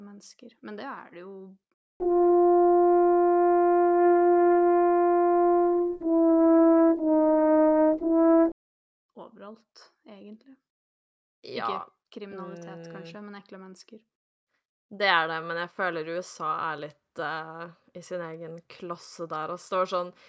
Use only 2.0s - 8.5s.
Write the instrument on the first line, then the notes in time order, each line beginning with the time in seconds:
horn
2.00 F4
6.00 E4
6.97 D#4
8.00 E4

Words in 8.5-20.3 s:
overalt, egentlig. ja, Ikke kriminalitet, mm. kanskje, men ekle mennesker. det er det, men jeg føler USA er litt uh, i sin egen klosse der. Og det var sånn